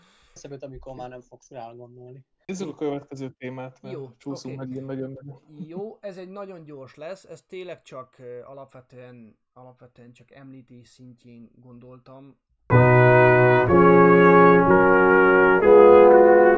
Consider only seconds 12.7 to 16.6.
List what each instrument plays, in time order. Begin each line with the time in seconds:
12.70 tuba B2, trombone D#4, horn F#4, trumpet B4
13.67 tuba F3, trombone C#4, horn G#4, trumpet C#5
14.66 tuba F#3, horn F#4, trumpet A#4
15.61 tuba G#3, trombone B3, horn F4, trumpet G#4
16.12 trumpet F#4